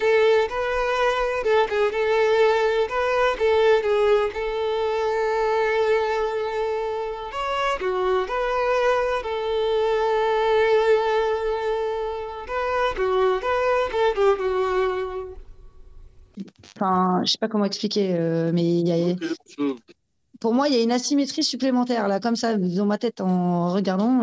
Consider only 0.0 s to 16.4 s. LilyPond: \new Staff \with { instrumentName = "violin" } { \time 4/4 \tempo 4 = 125 a'4 b'2 a'8 gis'8 | a'2 b'4 a'4 | gis'4 a'2.~ | a'2.~ a'16 cis''8.~ |
cis''16 fis'4 b'2 a'8.~ | a'1~ | a'2 b'4 fis'4 | b'4 a'8 g'8 fis'2 | }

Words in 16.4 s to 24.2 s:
Enfin, je sais pas comment expliquer, euh, mais il y a, pour moi, il y a une asymétrie supplémentaire là, comme ça, dans ma tête en regardant.